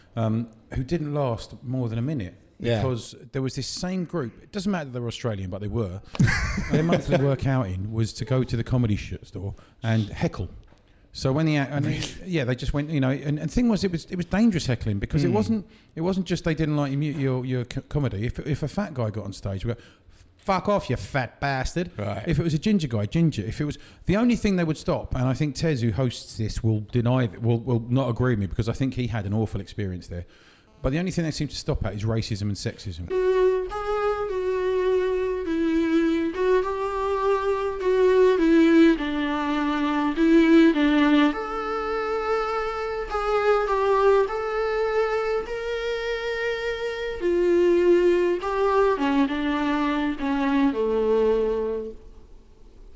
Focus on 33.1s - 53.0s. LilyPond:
\new Staff \with { instrumentName = "viola" } { \time 4/4 \tempo 4 = 102 fis'4 gis'4 fis'2 | e'4. fis'8 g'2 | fis'4 e'4 d'2 | e'4 d'4 a'2~ |
a'4 gis'4 g'4 a'4~ | a'4 ais'2. | f'2 g'4 cis'8 d'8~ | d'4 cis'4 a2 | }